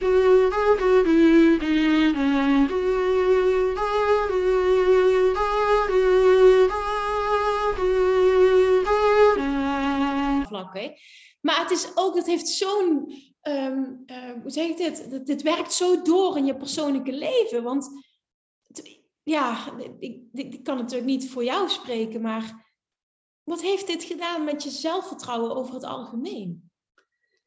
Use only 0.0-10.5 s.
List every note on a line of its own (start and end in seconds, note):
0.01 0.51 F#4
0.51 0.78 G#4
0.78 1.04 F#4
1.04 1.58 E4
1.61 2.14 D#4
2.14 2.67 C#4
2.69 3.76 F#4
3.76 4.29 G#4
4.29 5.35 F#4
5.35 5.88 G#4
5.88 6.68 F#4
6.69 7.76 G#4
7.77 8.84 F#4
8.85 9.36 G#4
9.36 10.43 C#4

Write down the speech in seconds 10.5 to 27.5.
vlakken. Maar het is ook, het heeft zo'n... eh, hoe zeg ik dit? Het, het werkt zo door in je persoonlijke leven. Want ja, ik, ik, ik kan natuurlijk niet voor jou spreken, maar wat heeft dit gedaan met je zelfvertrouwen over het algemeen?